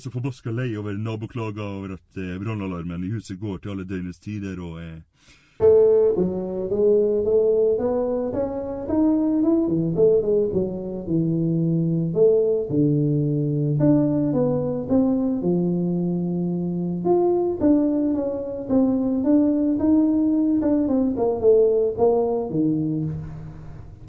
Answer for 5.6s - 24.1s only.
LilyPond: \new Staff \with { instrumentName = "tuba" } { \time 4/4 \tempo 4 = 110 a4 fis4 gis4 a4 | b4 cis'4 dis'4 e'8 e8 | a8 gis8 fis4 e2 | a4 d2 d'4 |
b4 c'4 f2~ | f4 f'4 d'4 cis'4 | c'4 d'4 dis'4. d'8 | c'8 ais8 a4 ais4 dis4 | }